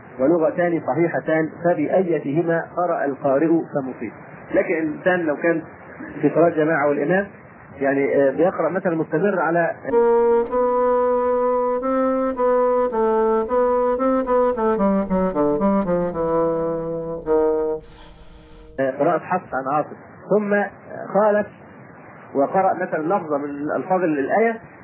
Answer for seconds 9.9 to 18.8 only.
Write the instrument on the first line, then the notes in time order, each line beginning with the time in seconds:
bassoon
9.90 A#3
10.49 B3
11.80 C4
12.35 B3
12.91 A3
13.47 B3
13.97 C4
14.25 B3
14.55 A3
14.77 G3
15.09 F#3
15.33 D3
15.58 G3
15.85 F3
16.12 E3
17.24 D#3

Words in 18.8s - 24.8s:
قراءة حفص عن عاصم ثم خالف وقرأ مثلا لفظة من الألفاظ الآية